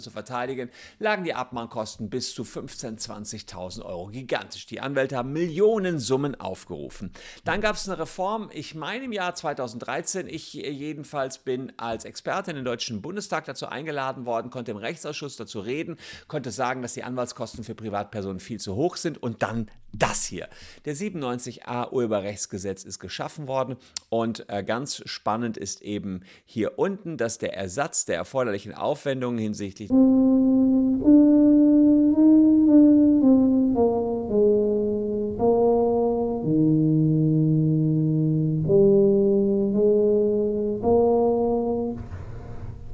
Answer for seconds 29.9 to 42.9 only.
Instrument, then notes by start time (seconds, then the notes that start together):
tuba
29.90 C4
31.03 D4
32.12 D#4
32.66 D4
33.21 C4
33.74 A#3
34.29 G#3
35.38 A#3
36.43 D#3
38.67 G3
39.72 G#3
40.82 A#3